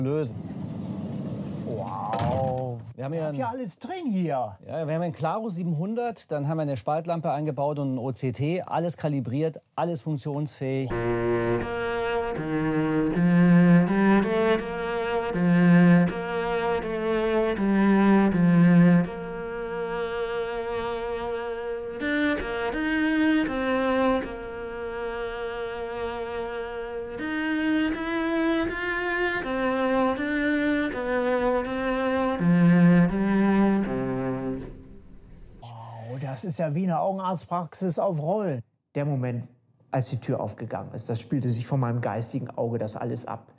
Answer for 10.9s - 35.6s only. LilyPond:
\new Staff \with { instrumentName = "cello" } { \time 4/4 \tempo 4 = 81 ais,4 ais4 dis4 f4 | g8 a8 ais4 f4 ais4 | a4 g4 f4 ais4~ | ais2. d'8 ais8 |
dis'4 c'4 ais2~ | ais2 dis'4 e'4 | f'4 c'4 d'4 b4 | c'4 f4 g4 c4 | }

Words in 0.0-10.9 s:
lösen. Wow. Wir haben hier ein, ja alles drin hier. Ja, wir haben ein Claro 700, dann haben wir eine Spaltlampe eingebaut und ein OCT. Alles kalibriert, alles funktionsfähig.